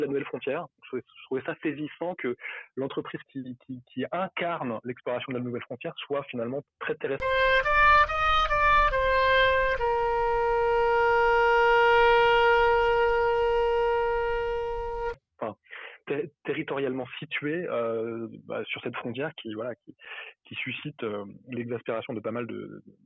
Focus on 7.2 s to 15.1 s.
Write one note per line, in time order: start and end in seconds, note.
7.20 7.63 C5
7.64 8.06 D5
8.07 8.49 D#5
8.49 8.91 D5
8.91 9.77 C5
9.79 15.14 A#4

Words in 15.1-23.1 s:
enfin, ter territorialement située euh, bah, sur cette frontière qui voilà qui, qui suscite euh, l'exaspération de pas mal de,